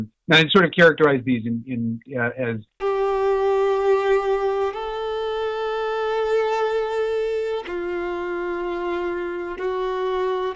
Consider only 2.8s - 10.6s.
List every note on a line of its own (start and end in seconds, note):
2.80 4.73 G4
4.73 7.63 A4
7.67 9.57 F4
9.57 10.54 F#4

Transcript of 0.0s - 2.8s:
And I sort of characterize these in, in uh, as